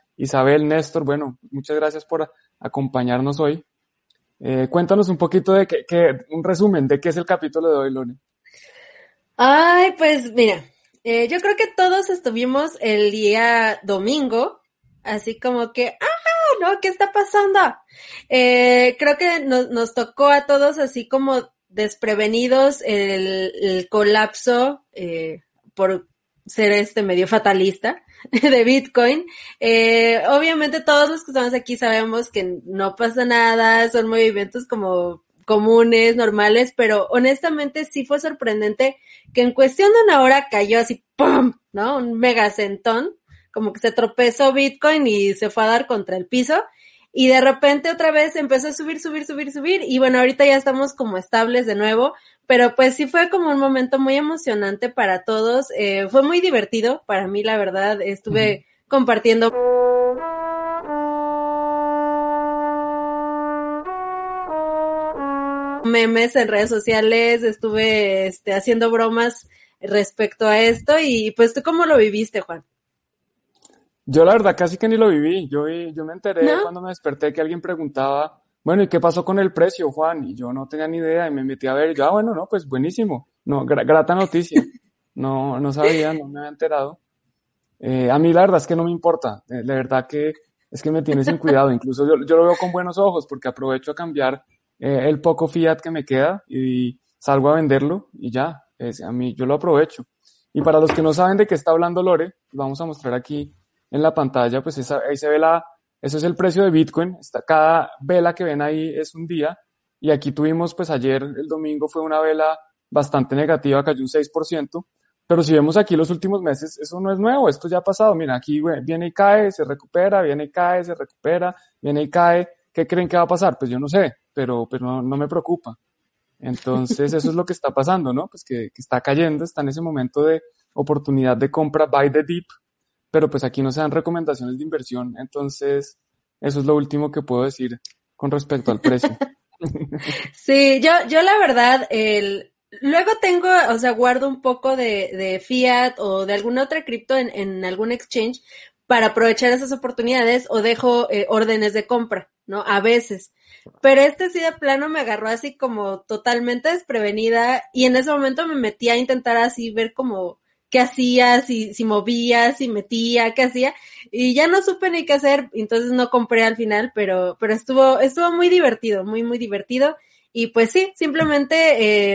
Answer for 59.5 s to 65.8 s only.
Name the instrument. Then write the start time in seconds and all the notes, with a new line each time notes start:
trombone
59.50 B3
60.17 E4
60.84 D4
63.84 F#4
64.48 D#4
65.16 C#4